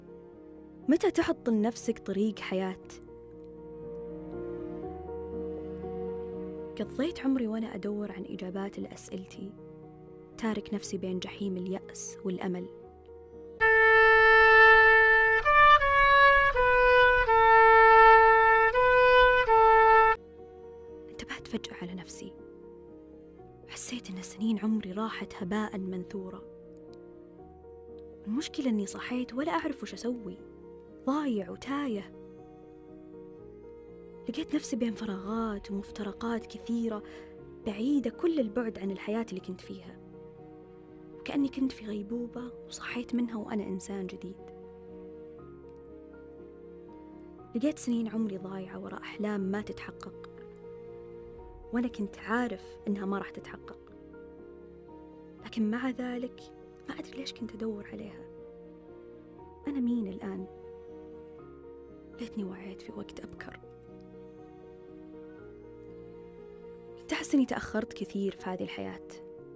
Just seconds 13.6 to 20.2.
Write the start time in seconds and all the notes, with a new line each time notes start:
13.60 A4
15.44 D5
15.80 C#5
16.54 B4
17.27 A4
18.73 B4
19.46 A4